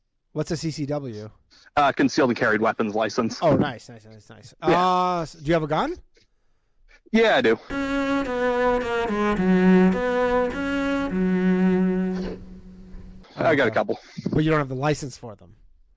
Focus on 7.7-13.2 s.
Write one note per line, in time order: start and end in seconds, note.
7.70 8.25 C#4
8.25 8.81 B3
8.81 9.08 A#3
9.08 9.36 G#3
9.37 9.93 F#3
9.93 10.49 B3
10.53 11.10 C#4
11.10 12.23 F#3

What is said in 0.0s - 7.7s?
What's a CCW? Uh, concealed and carried weapons license. Oh, nice, nice, nice, nice. Uh, s- do you have a gun? Yeah, I do.